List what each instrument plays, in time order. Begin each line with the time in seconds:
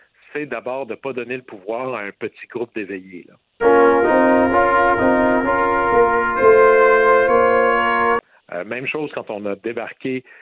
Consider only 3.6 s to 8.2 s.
3.60 tuba A#3, trombone C#4, horn F4, trumpet A#4
4.03 trombone D#4
4.09 tuba C4
4.50 tuba C#4, trombone F4
4.98 tuba C4, trombone D#4
5.43 tuba C#4, trombone F4, horn A#4
5.92 tuba A#3
6.36 tuba A3, trumpet C5, horn C5
7.28 tuba A#3, trumpet C#5
7.75 horn A#4